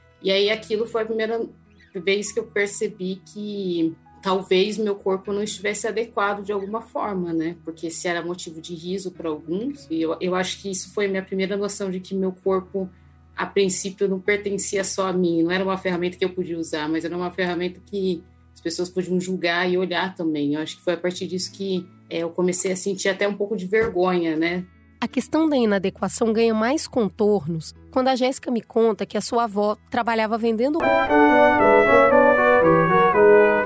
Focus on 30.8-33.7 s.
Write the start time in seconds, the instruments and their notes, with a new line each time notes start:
30.80 tuba C#4, trombone E4, horn E5, trumpet G5
31.07 tuba D4, trombone D4, horn A4, trumpet F#5
31.29 tuba B3, horn D5
31.59 tuba G#3, horn B4, trumpet E5
31.85 tuba A#3, trombone C#4, horn C#5
32.09 tuba B3, trombone D4, trumpet D5
32.36 trombone F#4, horn B4
32.61 tuba E3, trombone G4, trumpet C#5
32.87 tuba F#3, trombone F#4, horn A#4
33.12 tuba G#3, trombone D#4, horn G#4, trumpet B4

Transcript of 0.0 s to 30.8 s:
E aí aquilo foi a primeira vez que eu percebi que talvez meu corpo não estivesse adequado de alguma forma, né? Porque se era motivo de riso para alguns, e eu, eu acho que isso foi a minha primeira noção de que meu corpo, a princípio, não pertencia só a mim, não era uma ferramenta que eu podia usar, mas era uma ferramenta que as pessoas podiam julgar e olhar também. Eu acho que foi a partir disso que é, eu comecei a sentir até um pouco de vergonha, né? A questão da inadequação ganha mais contornos quando a Jéssica me conta que a sua avó trabalhava vendendo